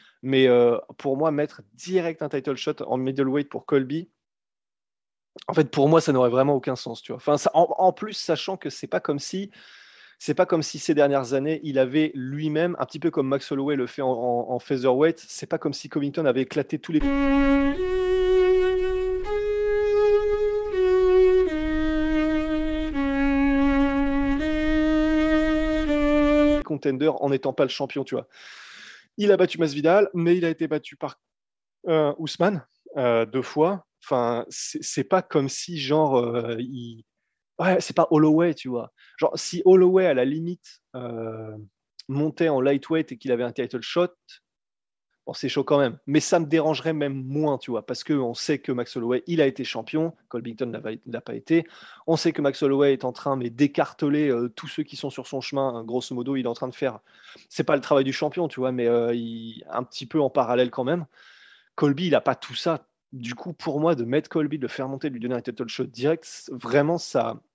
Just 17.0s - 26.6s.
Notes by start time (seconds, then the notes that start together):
17.01 C#4
17.74 F#4
19.24 G#4
20.72 F#4
21.46 D#4
22.93 C#4
24.39 D#4
25.87 D4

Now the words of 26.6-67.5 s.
contenders en n'étant pas le champion, tu vois. Il a battu Masvidal, mais il a été battu par euh, Ousmane euh, deux fois. Enfin, c'est pas comme si genre euh, il Ouais, c'est pas Holloway, tu vois. Genre, si Holloway, à la limite, euh, montait en lightweight et qu'il avait un title shot, bon, c'est chaud quand même. Mais ça me dérangerait même moins, tu vois, parce qu'on sait que Max Holloway, il a été champion, Colbington n'a pas été. On sait que Max Holloway est en train mais d'écarteler euh, tous ceux qui sont sur son chemin. Grosso modo, il est en train de faire. C'est pas le travail du champion, tu vois, mais euh, un petit peu en parallèle quand même. Colby, il n'a pas tout ça du coup, pour moi, de mettre Colby, de le faire monter, de lui donner un title shot direct, vraiment, ça.